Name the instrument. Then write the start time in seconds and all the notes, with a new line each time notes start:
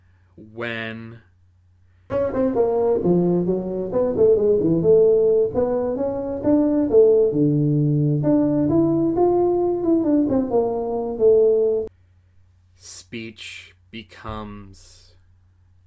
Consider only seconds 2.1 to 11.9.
tuba
2.10 C#4
2.33 C4
2.55 A#3
3.03 F3
3.46 F#3
3.92 B3
4.17 A3
4.35 G#3
4.60 E3
4.82 A3
5.54 B3
5.96 C#4
6.43 D4
6.90 A3
7.31 D3
8.23 D4
8.69 E4
9.16 F4
9.83 E4
10.04 D4
10.29 C4
10.50 A#3
11.18 A3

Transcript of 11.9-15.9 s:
speech becomes